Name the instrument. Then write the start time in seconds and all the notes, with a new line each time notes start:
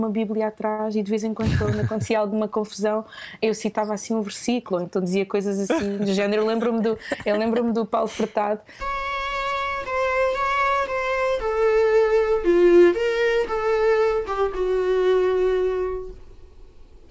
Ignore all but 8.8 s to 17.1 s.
viola
8.80 C#5
9.85 C5
10.34 C#5
10.87 C5
11.40 A4
12.44 F4
12.95 A#4
13.47 A4
14.26 G4
14.53 F#4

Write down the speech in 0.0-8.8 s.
uma Bíblia atrás e de vez em quando, quando acontecia alguma confusão, eu citava assim um versículo, então dizia coisas assim do género. Lembro-me do, eu lembro-me do Paulo Furtado